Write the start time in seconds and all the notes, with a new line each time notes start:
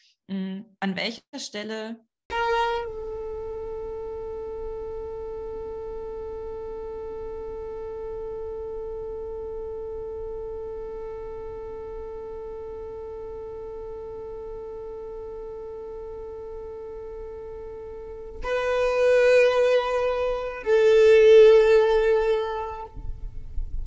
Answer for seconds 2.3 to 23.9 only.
2.30 A#4
2.85 A4
18.43 B4
20.63 A4